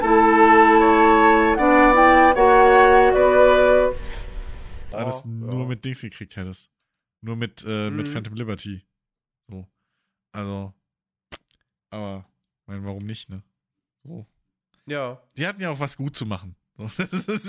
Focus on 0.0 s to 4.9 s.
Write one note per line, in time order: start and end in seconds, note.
0.00 1.57 A3
0.00 1.58 E4
0.00 0.79 A4
0.00 1.54 A5
0.79 1.57 C#5
1.54 2.35 B3
1.54 1.93 D4
1.54 2.34 D5
1.54 1.93 F#5
1.93 2.31 E4
1.93 2.34 G5
2.34 3.13 A#3
2.34 3.91 F#4
2.34 3.12 C#5
2.34 3.12 F#5
3.12 3.92 B3
3.12 3.92 B4
3.12 3.90 D5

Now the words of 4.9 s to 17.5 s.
Boah, alles nur ja. mit Dings gekriegt hättest. Nur mit, äh, mit Mhm. Phantom Liberty. So. Also, aber, mein, warum nicht, ne? So. ja. Die hatten ja auch was gut zu machen. Das ist